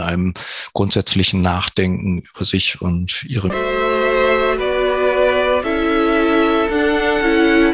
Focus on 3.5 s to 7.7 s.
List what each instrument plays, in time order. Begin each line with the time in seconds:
3.50 cello A3, viola F#4, violin C5 E5
4.56 cello B3, violin B4 D5
5.62 cello C#4, viola E4, violin A4 E5
6.69 cello D4, viola D4, violin F#5
7.20 cello C#4, viola E4